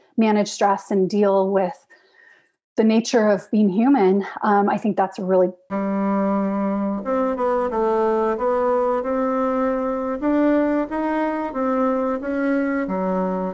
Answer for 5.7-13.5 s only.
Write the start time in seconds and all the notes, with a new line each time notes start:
5.70 G3
7.04 C4
7.36 B3
7.70 A3
8.37 B3
9.02 C4
10.20 D4
10.90 D#4
11.53 C4
12.20 C#4
12.87 F#3